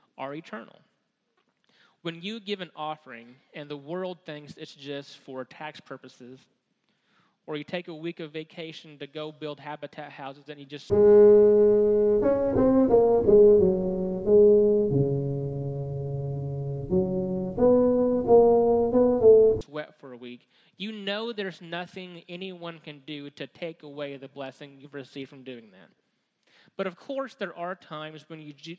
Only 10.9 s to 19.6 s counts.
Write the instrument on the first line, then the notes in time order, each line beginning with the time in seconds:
tuba
10.90 G#3
12.21 C#4
12.55 C4
12.89 A#3
13.26 G#3
13.58 F#3
14.25 G#3
14.90 C#3
16.89 F#3
17.57 B3
18.26 A#3
18.92 B3
19.20 A3